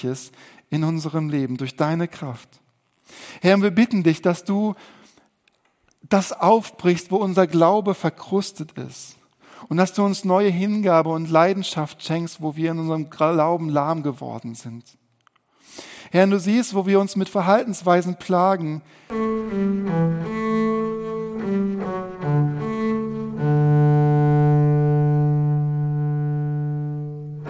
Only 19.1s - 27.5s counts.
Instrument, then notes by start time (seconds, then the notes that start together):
double bass
19.10 A3
19.49 G3
19.88 E3
20.24 A3
21.42 G3
21.83 F#3
22.22 D3
22.60 A3
23.38 D3